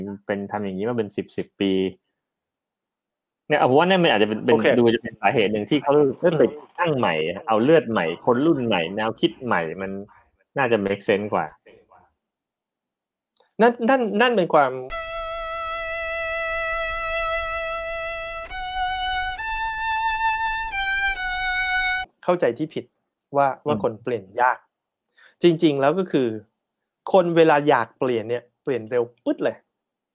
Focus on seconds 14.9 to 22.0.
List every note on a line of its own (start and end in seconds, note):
14.90 18.48 E5
18.49 19.37 F#5
19.37 20.71 A5
20.71 21.16 G5
21.16 22.04 F#5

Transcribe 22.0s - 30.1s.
เข้าใจที่ผิดว่าว่าอืมคนเปลี่ยนยากจริง ๆ แล้วก็คือคนเวลาอยากเปลี่ยนเนี่ย เปลี่ยนเร็วปึ๊ดเลย